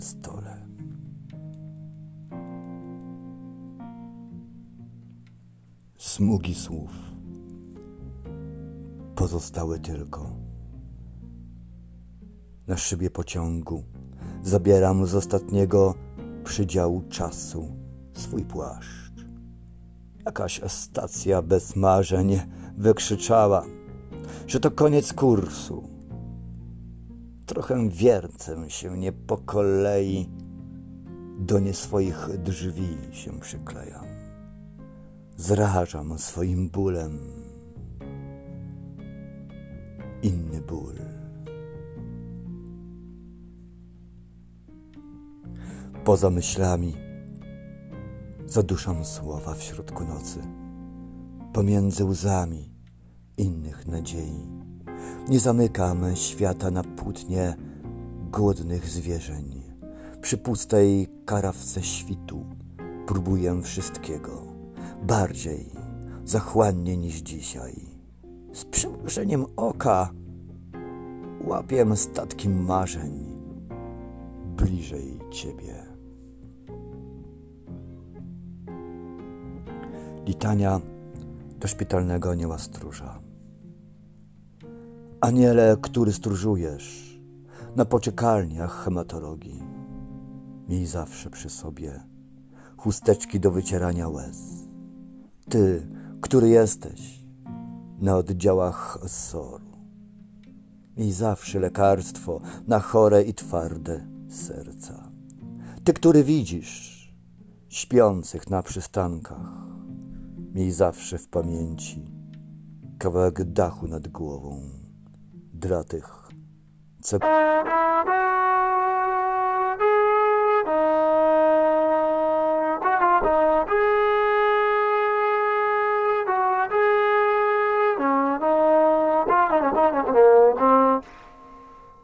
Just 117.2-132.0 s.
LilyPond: \new Staff \with { instrumentName = "trombone" } { \time 4/4 \tempo 4 = 139 dis'4 e'4 fis'2~ | fis'2 gis'2 | dis'1~ | dis'4 fis'8 f'8 dis'4 gis'4~ |
gis'1~ | gis'4 fis'4 gis'2~ | gis'4 cis'4 dis'2 | f'8 dis'16 cis'16 dis'8 cis'16 c'16 ais4 c'4 | }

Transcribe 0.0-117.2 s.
stole. Smugi słów pozostały tylko. Na szybie pociągu zabieram z ostatniego przydziału czasu swój płaszcz. Jakaś stacja bez marzeń wykrzyczała, że to koniec kursu trochę wiercę się nie po kolei, do nie swoich drzwi się przyklejam. Zrażam swoim bólem inny ból. Poza myślami zaduszam słowa w środku nocy, pomiędzy łzami innych nadziei nie zamykam świata na płótnie głodnych zwierzeń. Przy pustej karawce świtu próbuję wszystkiego. Bardziej, zachłannie niż dzisiaj. Z przymrużeniem oka łapię statki marzeń bliżej Ciebie. Litania do szpitalnego anioła stróża. Aniele, który stróżujesz na poczekalniach hematologii, miej zawsze przy sobie chusteczki do wycierania łez. Ty, który jesteś na oddziałach SOR-u, miej zawsze lekarstwo na chore i twarde serca. Ty, który widzisz śpiących na przystankach, miej zawsze w pamięci kawałek dachu nad głową dla tych, co